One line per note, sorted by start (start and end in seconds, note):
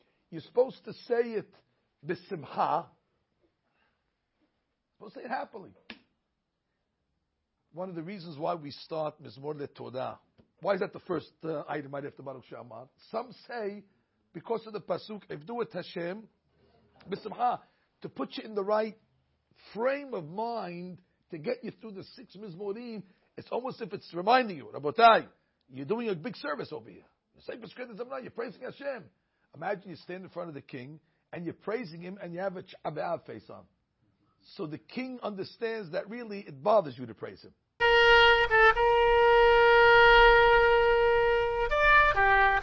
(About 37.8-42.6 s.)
37.80 38.47 A#4
38.50 38.72 A4
38.75 41.69 A#4
41.69 42.14 D5
42.14 42.60 G4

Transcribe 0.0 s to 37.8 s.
You're supposed to say it bisimha. Supposed to say it happily. One of the reasons why we start Mizmor LeTodah. Why is that the first uh, item right after Baruch She'amar? Some say because of the pasuk, if do it Hashem, bisimha, to put you in the right frame of mind to get you through the six Mizmorim it's almost if it's reminding you, Rabotai, you're doing a big service over here. You're praising Hashem. Imagine you stand in front of the king and you're praising him and you have a Ch'abe'av face on. So the king understands that really it bothers you to praise him.